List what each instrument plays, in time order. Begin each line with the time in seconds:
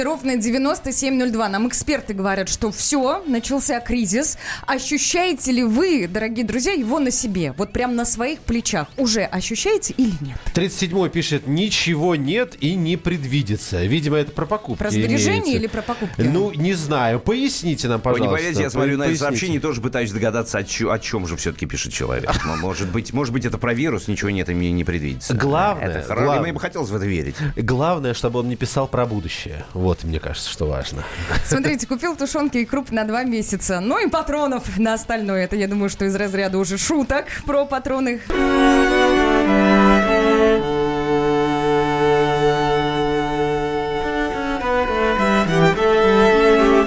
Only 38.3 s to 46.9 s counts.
38.30 cello A#3, viola C#4, violin F#4 F#5
38.87 cello B3, viola D4
39.17 cello A3
39.45 cello G3, violin B4 E5
40.03 cello A3, viola C#4, violin A4
40.58 cello D3, viola D4, violin F#5
44.02 cello D4
44.33 cello C#4
44.60 cello B3, violin B4
44.87 cello A3
45.17 cello G3, violin E5
45.45 cello E3, violin G4 F#5
45.60 violin G5
45.74 cello A3, violin A4 E5
46.02 cello G3
46.30 cello A3, viola C#4
46.58 violin G4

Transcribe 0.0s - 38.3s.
ровно 9702. Нам эксперты говорят, что все, начался кризис. Ощущаете ли вы, дорогие друзья, его на себе? Вот прям на своих плечах. Уже ощущаете или нет? 37 пишет, ничего нет и не предвидится. Видимо, это про покупки. Про сбережения имеется. или про покупки? Ну, не знаю. Поясните нам, Вы пожалуйста. не поверите, я смотрю на это Поясните. сообщение и тоже пытаюсь догадаться, о, чё- о чем же все-таки пишет человек. М- Может быть, может быть, это про вирус, ничего нет и мне не предвидится. Главное, Это хорошо. главное. Мне бы хотелось в это верить. Главное, чтобы он не писал про будущее. Вот, мне кажется, что важно. Смотрите, купил тушенки и круп на два месяца. Ну и патронов на остальное. Это, я думаю, что из разряда уже шуток про патроны.